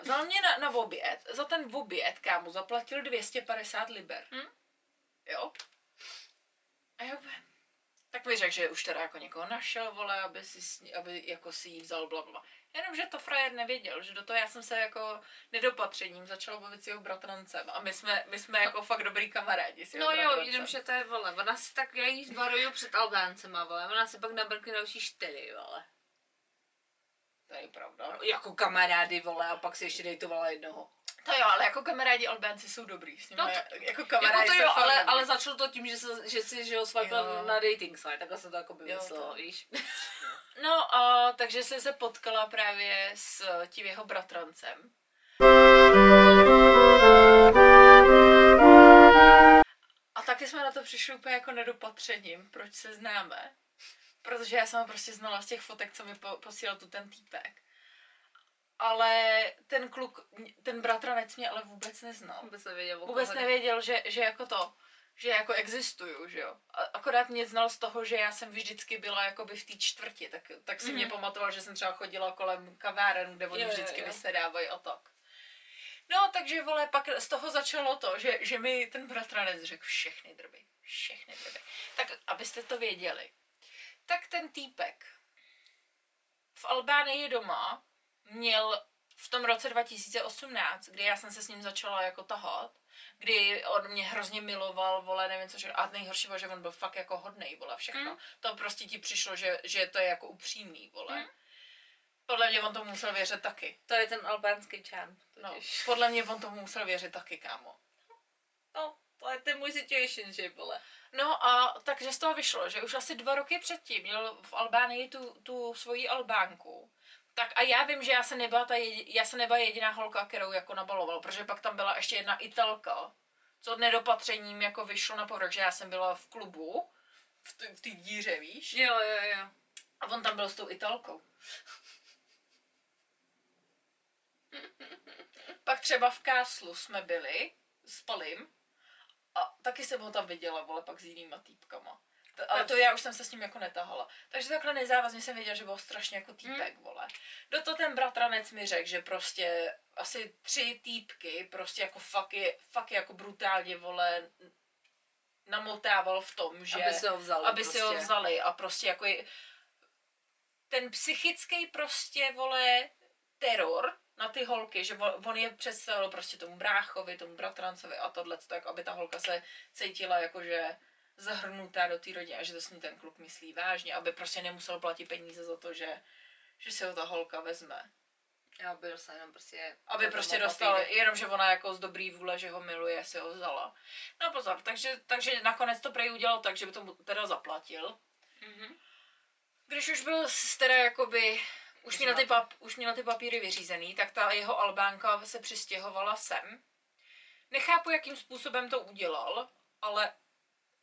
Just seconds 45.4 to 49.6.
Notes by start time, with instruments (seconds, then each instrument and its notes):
45.40 bassoon C4, clarinet G4, oboe C5, flute E5
45.92 bassoon G3, oboe B4, flute D5
46.45 bassoon C4, oboe C5, flute E5
46.72 bassoon B3
46.98 bassoon A3, clarinet A4, flute F5
47.51 bassoon B3, clarinet G4, oboe D5, flute G5
48.03 bassoon C4, oboe C5, flute D#5
48.57 bassoon D4, clarinet F4, oboe A#4, flute F5
49.13 bassoon D#4, clarinet D#4, flute G5